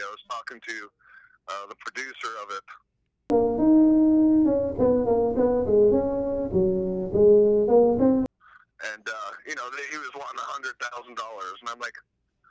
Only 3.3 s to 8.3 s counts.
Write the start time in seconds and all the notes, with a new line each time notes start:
3.30 A#3
3.58 D#4
4.45 C#4
4.78 B3
5.05 A#3
5.36 B3
5.66 G#3
5.91 C#4
6.52 F#3
7.13 G#3
7.68 A#3
7.99 C4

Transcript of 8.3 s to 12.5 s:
and uh, you know they, he was wanting a hundred thousand dollars, and I'm like,